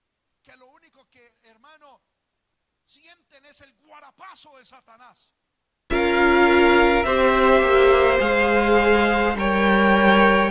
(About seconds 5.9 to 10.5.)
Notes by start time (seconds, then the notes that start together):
5.90 C#4 F4 A#4 F5
7.03 C4 G4 C5 E5
7.60 A#3
8.19 G#3 G#4 F5
9.34 G3 A#4 C#5 G5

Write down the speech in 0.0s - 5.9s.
que lo único que, hermano, sienten es el guarapazo de Satanás.